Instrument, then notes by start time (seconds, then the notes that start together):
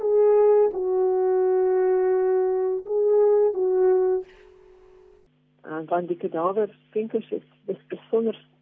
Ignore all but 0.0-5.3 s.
horn
0.00 G#4
0.73 F#4
2.85 G#4
3.54 F#4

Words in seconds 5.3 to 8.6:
Uh, want die kadaver vinkers is, besonder